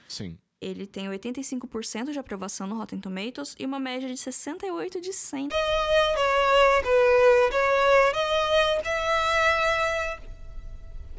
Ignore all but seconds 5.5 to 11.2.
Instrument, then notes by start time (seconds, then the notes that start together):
violin
5.50 D#5
6.16 C#5
6.84 B4
7.51 C#5
8.13 D#5
8.84 E5